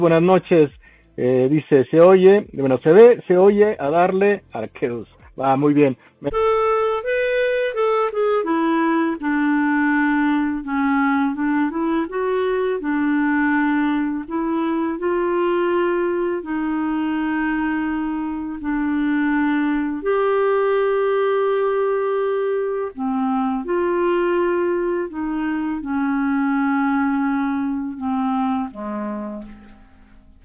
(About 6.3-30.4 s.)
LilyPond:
\new Staff \with { instrumentName = "clarinet" } { \time 4/4 \tempo 4 = 83 a'4 b'4 a'8 gis'8 e'4 | d'2 cis'4 d'8 e'8 | fis'4 d'2 e'4 | f'2 dis'2~ |
dis'4 d'2 g'4~ | g'2. c'4 | f'2 dis'4 cis'4~ | cis'2 c'4 gis4 | }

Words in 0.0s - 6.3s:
Buenas noches. Eh, dice, se oye, bueno, se ve, se oye a darle arqueros. Va, muy bien. Me